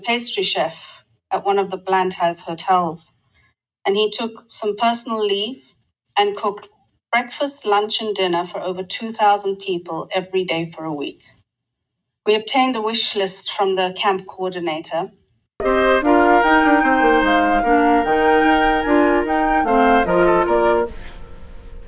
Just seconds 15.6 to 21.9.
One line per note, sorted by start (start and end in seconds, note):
15.60 16.01 C4
15.60 16.02 G4
15.60 16.04 C5
15.60 16.00 D#5
16.01 16.41 D4
16.01 16.43 F4
16.01 16.83 A#4
16.01 16.42 F5
16.42 17.64 D#4
16.42 16.64 D#4
16.42 17.23 G5
16.64 16.83 D4
16.83 17.01 C4
16.83 17.62 C5
17.01 17.21 A#3
17.22 17.62 G#3
17.22 18.04 F5
17.62 18.03 A#3
17.62 18.04 D4
17.62 19.64 A#4
18.04 18.43 D#3
18.04 18.86 D#4
18.04 18.81 G5
18.43 18.83 D#4
18.81 19.24 D4
18.81 19.26 F4
18.81 19.22 G#5
19.24 19.63 D#4
19.24 19.66 D#4
19.24 19.65 G5
19.63 20.03 A3
19.63 20.05 C4
19.63 20.06 C5
19.63 20.05 F5
20.05 20.46 F3
20.05 20.85 F4
20.05 20.25 A#4
20.05 20.45 D#5
20.25 20.45 A4
20.45 20.88 A#3
20.45 20.86 A#4
20.45 20.88 D5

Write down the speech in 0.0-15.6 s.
pastry chef at one of the Blantyre hotels, and he took some personal leave and cooked breakfast, lunch, and dinner for over 2,000 people every day for a week. We obtained a wish list from the camp coordinator